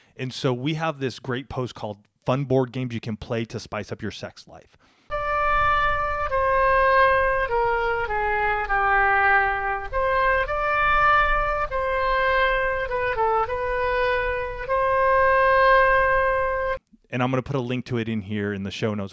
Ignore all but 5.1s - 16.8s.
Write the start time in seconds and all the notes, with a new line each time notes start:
5.10 D5
6.29 C5
7.49 A#4
8.08 G#4
8.68 G4
9.92 C5
10.46 D5
11.70 C5
12.89 B4
13.16 A4
13.47 B4
14.67 C5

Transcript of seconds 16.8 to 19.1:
and I'm going to put a link to it in here in the show notes